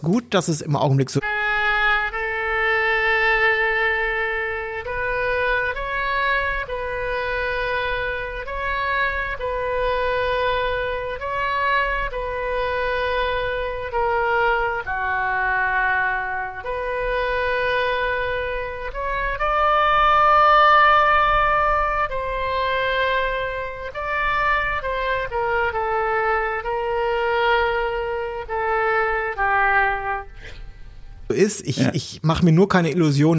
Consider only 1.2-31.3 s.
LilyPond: \new Staff \with { instrumentName = "oboe" } { \time 4/4 \tempo 4 = 66 gis'4 a'2. | b'4 cis''4 b'2 | cis''4 b'2 cis''4 | b'2 ais'4 fis'4~ |
fis'4 b'2~ b'8 cis''8 | d''2. c''4~ | c''4 d''4 c''8 ais'8 a'4 | ais'2 a'4 g'4 | }